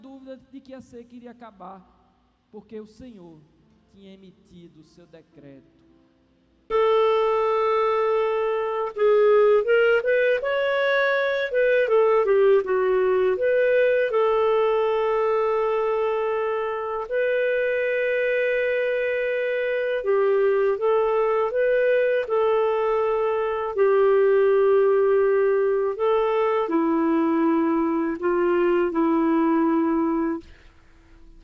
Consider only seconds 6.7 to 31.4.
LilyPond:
\new Staff \with { instrumentName = "clarinet" } { \time 4/4 \tempo 4 = 81 a'2. gis'4 | ais'8 b'8 cis''4. b'8 a'8 g'8 | fis'4 b'4 a'2~ | a'2 b'2~ |
b'2 g'4 a'4 | b'4 a'2 g'4~ | g'2 a'4 e'4~ | e'4 f'4 e'2 | }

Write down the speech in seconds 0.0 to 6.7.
dúvida de que a seca iria acabar, porque o Senhor tinha emitido o seu decreto.